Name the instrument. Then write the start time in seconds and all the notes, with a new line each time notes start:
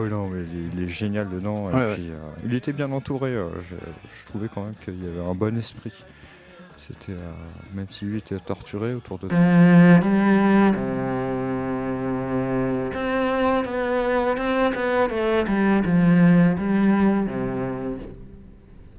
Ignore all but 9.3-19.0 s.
cello
9.30 F3
10.01 G3
10.75 C3
12.93 C4
13.64 B3
14.37 C4
14.74 B3
15.10 A3
15.47 G3
15.85 F3
16.57 G3
17.26 C3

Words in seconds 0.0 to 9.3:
oui, non, mais il est, il est génial dedans. et Ouais, puis, euh, il était bien entouré. euh, je, je trouvais quand même qu'il y avait un bon esprit. C'était, euh, même si lui était torturé autour de